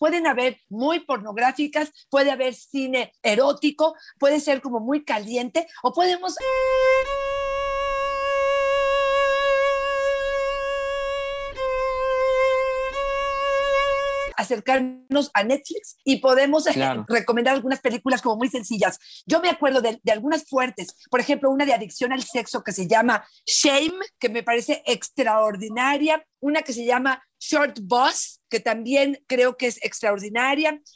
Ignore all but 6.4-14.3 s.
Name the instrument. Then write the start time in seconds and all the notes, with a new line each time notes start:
violin
6.40 C5
7.04 C#5
11.56 C5
12.92 C#5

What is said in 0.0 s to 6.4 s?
Pueden haber muy pornográficas, puede haber cine erótico, puede ser como muy caliente, o podemos